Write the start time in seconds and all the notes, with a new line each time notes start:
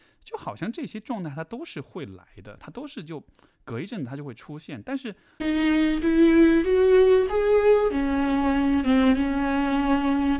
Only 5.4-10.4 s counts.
5.40 D#4
6.02 E4
6.64 F#4
7.29 G#4
7.91 C#4
8.84 C4
9.15 C#4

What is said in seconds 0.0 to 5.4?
就好像这些状态它都是会来的，它都是就隔一阵它就会出现，但是